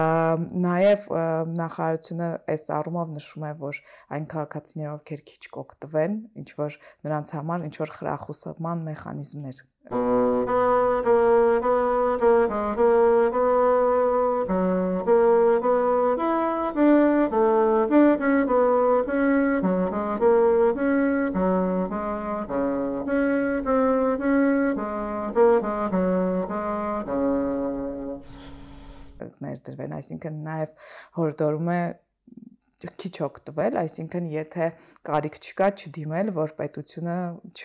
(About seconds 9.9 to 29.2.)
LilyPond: \new Staff \with { instrumentName = "bassoon" } { \time 4/4 \tempo 4 = 105 b,4 b4 ais4 b4 | ais8 gis8 ais4 b2 | fis4 ais4 b4 e'4 | d'4 a4 d'8 cis'8 b4 |
cis'4 fis8 gis8 ais4 cis'4 | fis4 gis4 cis4 cis'4 | c'4 cis'4 gis4 ais8 gis8 | fis4 gis4 cis2 | }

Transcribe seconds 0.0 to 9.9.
նաև նախարարությունը այս առումով նշում է որ այն քաղաքացիներով ովքեր քիչ կօգտվեն ինչ որ նրանց համար ինչ որ խրախուսման մեխանիզմներ